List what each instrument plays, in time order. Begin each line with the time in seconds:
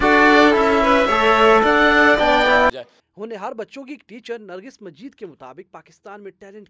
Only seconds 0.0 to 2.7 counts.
0.00 cello D4, trombone F#4, violin A4, oboe D5
0.51 cello C#4, trombone E4, oboe E5
0.82 violin B4
1.06 cello A3, trombone A4, violin C#5
1.62 cello D4, violin D5, oboe F#5
2.17 cello B3, trombone D4, oboe G5
2.46 trombone E4